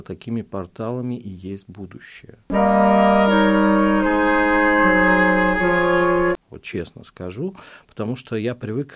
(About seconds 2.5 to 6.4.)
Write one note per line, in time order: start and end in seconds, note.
2.50 4.04 G3
2.50 3.27 A#3
2.50 4.04 A#4
2.50 3.28 D#5
3.27 5.58 D#4
3.27 4.01 C#5
4.01 4.82 G#3
4.01 6.34 G#4
4.01 5.55 C5
4.82 5.59 F#3
5.58 6.35 F3
5.58 6.35 F4
5.58 6.35 C#5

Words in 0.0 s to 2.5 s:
такими порталами и есть будущее.